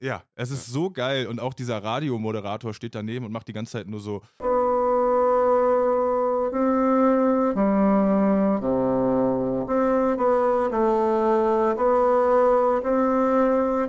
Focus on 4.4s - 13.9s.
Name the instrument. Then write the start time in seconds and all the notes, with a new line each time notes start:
bassoon
4.40 B3
6.51 C4
7.54 G3
8.60 C3
9.66 C4
10.17 B3
10.71 A3
11.76 B3
12.83 C4